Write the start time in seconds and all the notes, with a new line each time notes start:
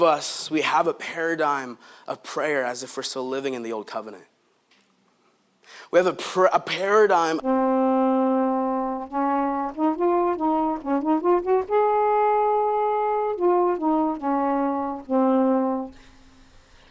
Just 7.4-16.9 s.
7.40 C4
9.08 C#4
9.74 D#4
9.96 F4
10.36 D#4
10.81 C#4
11.02 D#4
11.20 F4
11.42 F#4
11.68 G#4
13.36 F4
13.77 D#4
14.17 C#4
15.06 C4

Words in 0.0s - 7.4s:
us, we have a paradigm of prayer as if we're still living in the old covenant. We have a, pr- a paradigm